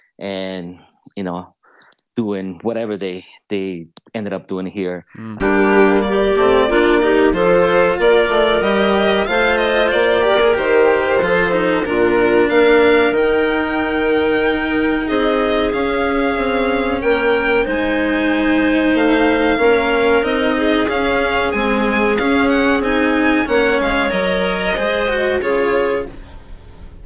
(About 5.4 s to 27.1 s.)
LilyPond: <<
  \new Staff \with { instrumentName = "violin" } { \time 4/4 \tempo 4 = 93 g'4 d''2 c''4 | d''4 dis''4 f''8 dis''8 d''4 | c''2 ais'4 f''4 | g''2. dis''4 |
f''2 g''4 gis''4~ | gis''4 f''2 dis''4 | f''4 gis''4 f''8 fis''8 gis''4 | fis''8 f''8 dis''2 cis''4 | }
  \new Staff \with { instrumentName = "clarinet" } { \time 4/4 d'4 g'4 f'8 g'8 a'4 | ais'2 c''4. ais'8~ | ais'4 a'4 f'4 ais'4~ | ais'2. gis'4~ |
gis'2 ais'4 c''4~ | c''2 ais'4. gis'8~ | gis'1 | cis''2 c''4 gis'4 | }
  \new Staff \with { instrumentName = "cello" } { \time 4/4 ais4. c'8 d'8 dis'8 f'4~ | f'4 g'4 f'4. g'16 gis'16 | g'4 f'8 dis'8 d'2 | dis'1 |
cis'2. dis'4~ | dis'2 cis'4 dis'4 | cis'4 gis4 cis'4 dis'4 | cis'4 ais'4 gis'8 fis'8 f'4 | }
  \new Staff \with { instrumentName = "bassoon" } { \time 4/4 g4. a8 ais4 f4 | ais8 a8 g4 a4 ais4 | dis4 f4 ais,4 ais4 | dis2. c'4 |
cis'4 c'4 ais4 gis4~ | gis4 a4 ais4 c'4 | cis'4 c'4 cis'4 c'4 | ais8 gis8 fis4 gis4 cis4 | }
>>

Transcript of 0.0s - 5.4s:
and you know doing whatever they they ended up doing here mm.